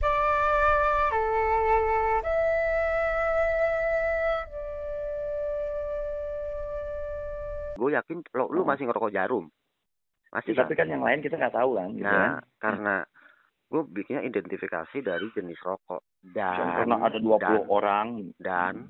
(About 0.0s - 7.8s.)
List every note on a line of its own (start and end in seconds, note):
0.02 1.11 D5
1.11 2.22 A4
2.22 4.44 E5
4.44 7.76 D5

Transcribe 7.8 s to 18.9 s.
Gue yakin lo lu Oh. masih ngerokok jarum. Masih Ya, tapi kan yang lain kita nggak tahu kan gitu Nah kan karena gue bikinnya identifikasi dari jenis rokok dan karena ada 20 dan, orang dan